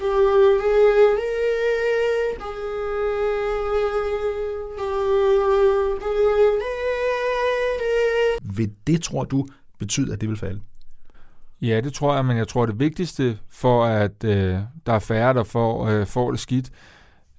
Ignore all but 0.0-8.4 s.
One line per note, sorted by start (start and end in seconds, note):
0.00 0.59 G4
0.59 1.17 G#4
1.17 2.37 A#4
2.39 4.78 G#4
4.78 5.98 G4
6.01 6.60 G#4
6.60 7.79 B4
7.79 8.38 A#4